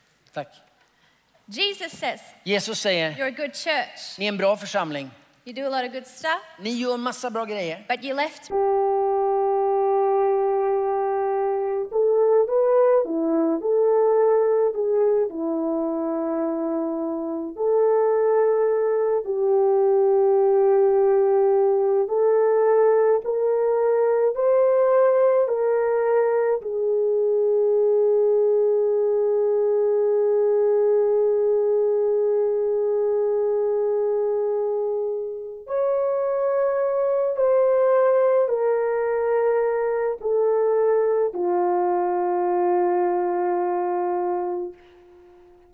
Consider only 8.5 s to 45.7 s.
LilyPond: \new Staff \with { instrumentName = "horn" } { \time 4/4 \tempo 4 = 53 g'2. a'8 b'8 | e'8 a'4 gis'8 e'2 | a'4. g'2~ g'8 | a'4 ais'4 c''4 ais'4 |
gis'1~ | gis'1 | cis''4. c''4 ais'4. | a'4 f'2. | }